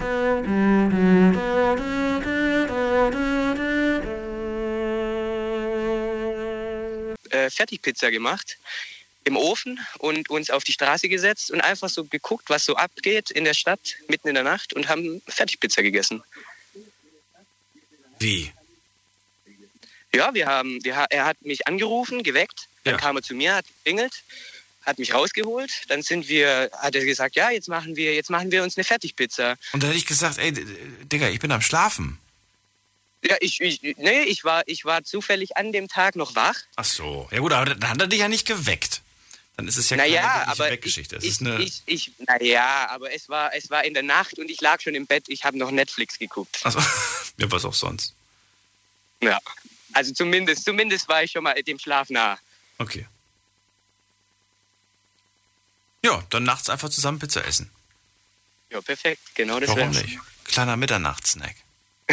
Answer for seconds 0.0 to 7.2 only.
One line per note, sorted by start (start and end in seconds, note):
0.00 0.44 B3
0.46 0.90 G3
0.91 1.34 F#3
1.34 1.78 B3
1.78 2.23 C#4
2.24 2.68 D4
2.68 3.13 B3
3.13 3.56 C#4
3.56 4.01 D4
4.04 7.16 A3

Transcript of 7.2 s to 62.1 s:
äh, Fertigpizza gemacht im Ofen und uns auf die Straße gesetzt und einfach so geguckt, was so abgeht in der Stadt mitten in der Nacht und haben Fertigpizza gegessen. Wie? Ja, wir haben, wir, er hat mich angerufen, geweckt, dann kam er zu mir, hat geklingelt, hat mich rausgeholt, dann sind wir, hat er gesagt, ja, jetzt machen wir, jetzt machen wir uns eine Fertigpizza. Und dann hätte ich gesagt, ey, Digga, ich bin am Schlafen. Ja, ich, ich, nee, ich war, ich war zufällig an dem Tag noch wach. Ach so. Ja gut, aber dann hat er dich ja nicht geweckt. Dann ist es ja naja, keine wirkliche aber Weggeschichte. Es ich, ist eine, ich, ich, naja, aber es war, es war in der Nacht und ich lag schon im Bett, ich habe noch Netflix geguckt. also, ja, was auch sonst. Ja. Also zumindest, zumindest war ich schon mal dem Schlaf nah. Okay. Ja, dann nachts einfach zusammen Pizza essen. Ja, perfekt, genau das Warum nicht? Kleiner Mitternachtssnack.